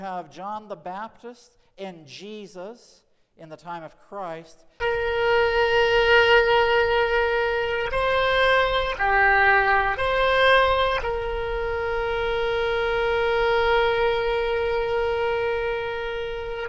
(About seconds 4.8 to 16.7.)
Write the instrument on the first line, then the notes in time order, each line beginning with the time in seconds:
oboe
4.80 A#4
7.91 C5
8.98 G4
9.97 C5
11.03 A#4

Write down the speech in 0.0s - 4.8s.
have John the Baptist and Jesus in the time of Christ,